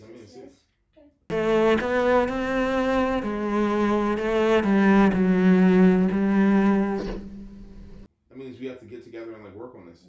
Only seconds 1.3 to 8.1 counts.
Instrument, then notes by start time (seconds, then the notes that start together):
cello
1.30 A3
1.80 B3
2.28 C4
3.22 G#3
4.17 A3
4.63 G3
5.13 F#3
6.11 G3